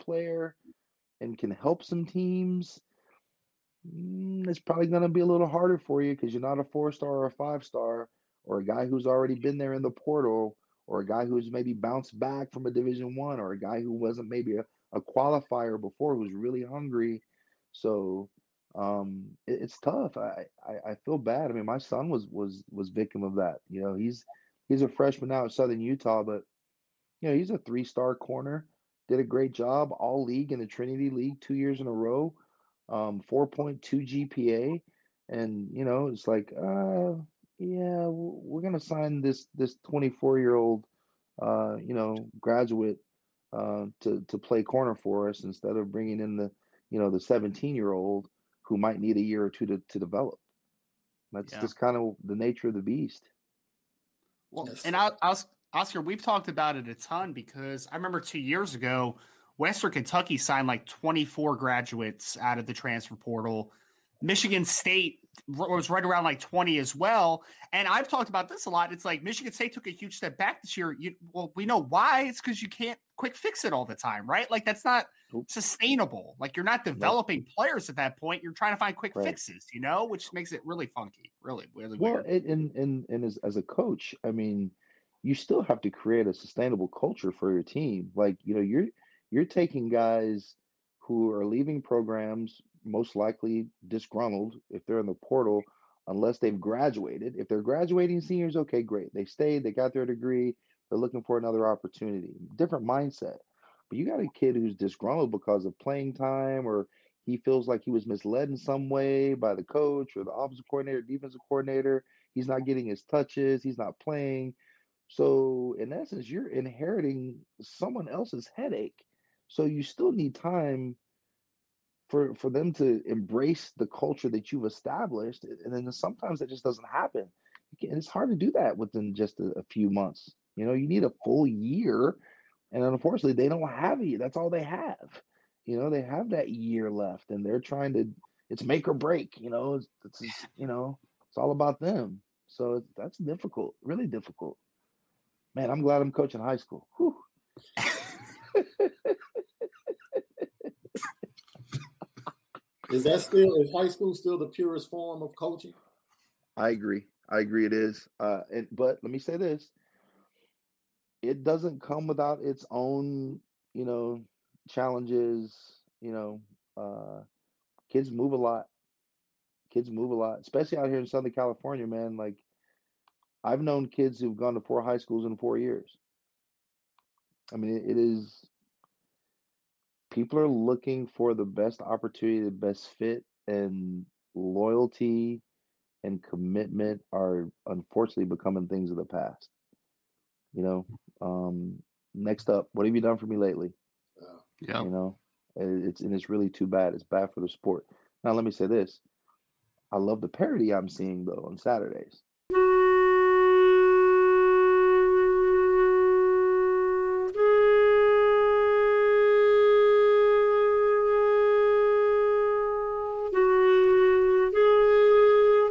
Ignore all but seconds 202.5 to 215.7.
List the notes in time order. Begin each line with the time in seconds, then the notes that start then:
202.50 F#4
207.33 G#4
213.32 F#4
214.52 G#4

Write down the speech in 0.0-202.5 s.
player and can help some teams, it's probably going to be a little harder for you because you're not a four-star or a five-star or a guy who's already been there in the portal or a guy who's maybe bounced back from a division one or a guy who wasn't maybe a, a qualifier before who's really hungry. So um, it, it's tough. I, I, I feel bad. I mean my son was was was victim of that. You know he's he's a freshman now at southern utah but you know he's a three star corner did a great job all league in the trinity league two years in a row um, 4.2 gpa and you know it's like uh yeah, we're gonna sign this this 24 year old, uh, you know, graduate uh, to to play corner for us instead of bringing in the you know the 17 year old who might need a year or two to to develop. That's yeah. just kind of the nature of the beast. Well, yes. and I, I was, Oscar, we've talked about it a ton because I remember two years ago, Western Kentucky signed like 24 graduates out of the transfer portal. Michigan State was right around like 20 as well. And I've talked about this a lot. It's like Michigan State took a huge step back this year. You, well, we know why. It's because you can't quick fix it all the time, right? Like that's not Oops. sustainable. Like you're not developing players at that point. You're trying to find quick right. fixes, you know, which makes it really funky, really, really well, weird. And and and as as a coach, I mean, you still have to create a sustainable culture for your team. Like you know, you're you're taking guys who are leaving programs most likely disgruntled if they're in the portal unless they've graduated. If they're graduating seniors, okay, great. They stayed, they got their degree, they're looking for another opportunity. Different mindset. But you got a kid who's disgruntled because of playing time or he feels like he was misled in some way by the coach or the offensive coordinator, defensive coordinator. He's not getting his touches, he's not playing. So, in essence, you're inheriting someone else's headache. So, you still need time for for them to embrace the culture that you've established and then sometimes that just doesn't happen. And it's hard to do that within just a, a, few months. You know you need a full year and unfortunately they don't have it that's all they have. You know they have that year left and they're trying to it's make or break you know it's, it's you know it's all about them. So that's difficult really difficult. Man i'm glad i'm coaching high school Is that still is high school still the purest form of coaching? I agree. I agree. It is. Uh, and but let me say this: it doesn't come without its own, you know, challenges. You know, uh, kids move a lot. Kids move a lot, especially out here in Southern California, man. Like, I've known kids who've gone to four high schools in four years. I mean, it, is people are looking for the best opportunity, the best fit, and loyalty and commitment are unfortunately becoming things of the past. You know, um, next up, what have you done for me lately? yeah, you know, it's and it's really too bad. It's bad for the sport. Now, let me say this: I love the parody I'm seeing though on Saturdays